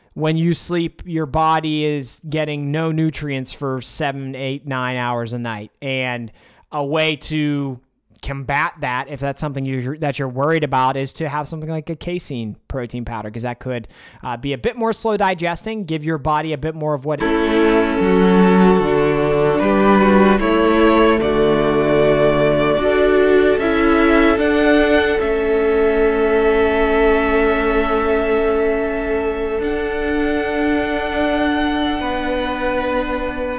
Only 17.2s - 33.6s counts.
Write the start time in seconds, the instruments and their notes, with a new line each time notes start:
17.20 cello A3, viola C#4, violin E4 A4
18.00 cello F#3, violin F#4
18.79 cello D3, viola D4
19.59 cello G3, violin G4 B4
20.01 violin F#4
20.39 cello A3, viola A3, violin E4 C#5
21.20 cello D3, violin F#4 D5
22.77 cello D4, viola F#4, violin A4
23.57 cello C#4, viola E4, violin E5
24.38 cello D4, viola D4, violin F#5
25.19 cello A3, viola C#4, violin E5
29.59 cello D4, viola D4, violin F#5
32.00 cello B3, violin B4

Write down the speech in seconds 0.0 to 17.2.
when you sleep, your body is getting no nutrients for seven, eight, nine hours a night. And a way to combat that if that's something you that you're worried about is to have something like a casein protein powder because that could uh, be a bit more slow digesting give your body a bit more of what